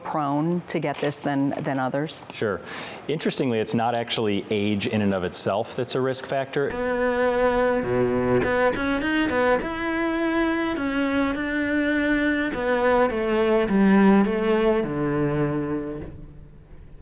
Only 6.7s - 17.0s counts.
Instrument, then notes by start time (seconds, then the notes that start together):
cello
6.70 B3
7.83 B2
8.43 B3
8.76 C#4
9.01 D#4
9.29 B3
9.62 E4
10.76 C#4
11.35 D4
12.53 B3
13.09 A3
13.68 G3
14.25 A3
14.83 D3